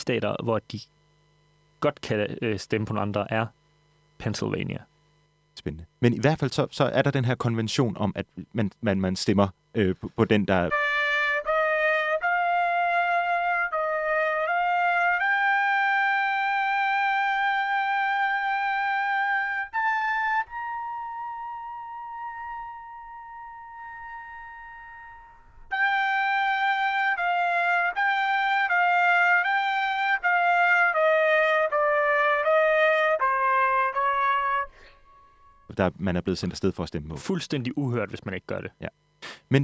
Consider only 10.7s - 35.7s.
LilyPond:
\new Staff \with { instrumentName = "trumpet" } { \time 4/4 \tempo 4 = 80 d''4 dis''4 f''2 | dis''4 f''4 g''2~ | g''1 | a''4 ais''2.~ |
ais''1 | g''2 f''4 g''4 | f''4 g''4 f''4 dis''4 | d''4 dis''4 c''4 cis''4 | }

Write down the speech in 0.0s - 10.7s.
stater, hvor de godt kan øh, stemme på nogle andre, er Pennsylvania. Spændende. Men i hvert fald så, så er der den her konvention om, at man, man, man stemmer øh, på, på den, der,